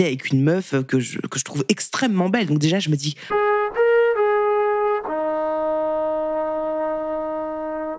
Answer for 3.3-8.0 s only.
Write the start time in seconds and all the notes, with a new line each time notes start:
3.30 G#4
3.75 A#4
4.15 G#4
5.07 D#4